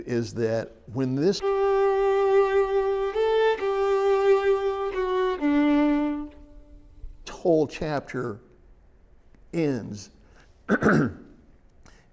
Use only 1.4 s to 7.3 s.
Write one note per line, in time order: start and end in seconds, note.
1.40 3.14 G4
3.14 3.58 A4
3.59 4.92 G4
4.94 5.38 F#4
5.38 6.27 D4